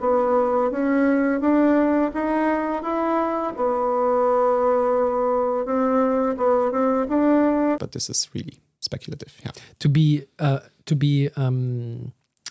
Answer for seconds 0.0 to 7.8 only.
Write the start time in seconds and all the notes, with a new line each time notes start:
0.00 B3
0.70 C#4
1.40 D4
2.13 D#4
2.82 E4
3.56 B3
5.65 C4
6.37 B3
6.71 C4
7.08 D4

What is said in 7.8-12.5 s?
But this is really speculative. Yeah. to be uh, to be um,